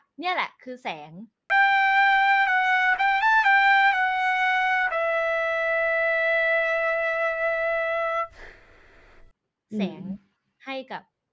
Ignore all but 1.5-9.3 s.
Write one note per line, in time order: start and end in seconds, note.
1.50 2.46 G5
2.46 2.95 F#5
2.98 3.21 G5
3.21 3.44 A5
3.44 3.92 G5
3.92 4.89 F#5
4.90 8.29 E5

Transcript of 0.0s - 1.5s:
เนี่ยแหละ คือแสง